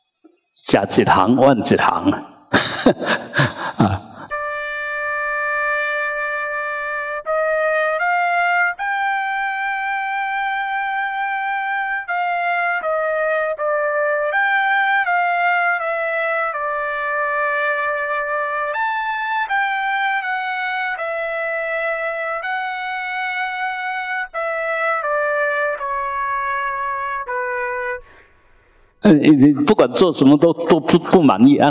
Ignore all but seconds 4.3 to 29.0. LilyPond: \new Staff \with { instrumentName = "trumpet" } { \time 4/4 \tempo 4 = 81 d''1 | dis''4 f''4 g''2~ | g''2~ g''8 f''4 dis''8~ | dis''8 d''4 g''4 f''4 e''8~ |
e''8 d''2. a''8~ | a''8 g''4 fis''4 e''4.~ | e''8 fis''2~ fis''8 e''4 | d''4 cis''2 b'4 | }